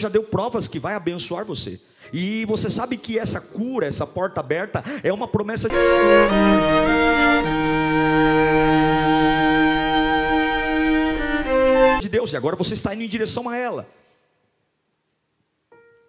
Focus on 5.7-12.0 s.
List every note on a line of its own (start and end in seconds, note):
5.70 6.01 A#3
5.70 6.27 F4
5.70 6.29 A#4
5.70 6.29 C#5
6.01 6.29 G#3
6.27 6.57 G3
6.27 7.15 D#4
6.27 11.42 A#4
6.27 6.85 D#5
6.57 6.86 D#3
6.85 7.44 A#3
6.85 7.42 F5
7.15 7.43 D4
7.43 10.29 D#3
7.43 12.00 D#4
7.43 11.72 G5
10.29 11.14 D#4
11.17 11.45 D4
11.45 12.00 C4
11.45 12.00 C5
11.73 12.00 A5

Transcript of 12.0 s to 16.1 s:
de Deus. E agora você está indo em direção a ela.